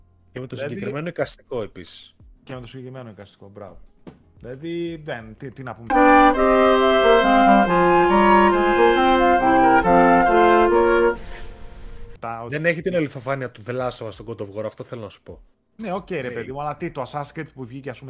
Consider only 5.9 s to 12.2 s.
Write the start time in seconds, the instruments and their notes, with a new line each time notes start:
5.90 bassoon B3, clarinet D4, oboe D5, flute G5
6.33 bassoon C4, clarinet G4, oboe C5, flute D#5
6.79 flute E5
7.02 bassoon A#3
7.20 bassoon G#3, clarinet C4, flute F5
7.45 bassoon G3
7.66 bassoon F3, clarinet F4, flute G#5
8.08 bassoon G3, oboe C#5, flute A#5
8.51 bassoon G#3, oboe C5, flute G#5
8.76 bassoon A#3
8.94 bassoon C4, flute G5
9.18 flute F5
9.38 bassoon C3, clarinet E4, flute G5
9.62 oboe A#4
9.82 bassoon F3, clarinet C4, oboe A4, flute F5
10.24 bassoon A3, clarinet F4, oboe C5
10.69 bassoon A#3, oboe A#4, flute C#5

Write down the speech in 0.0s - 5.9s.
Και με το Δηλαδή- συγκεκριμένο εικαστικό επίσης. Και με το συγκεκριμένο εικαστικό. Μπράβο. Δηλαδή, δεν, τι, τι να πούμε.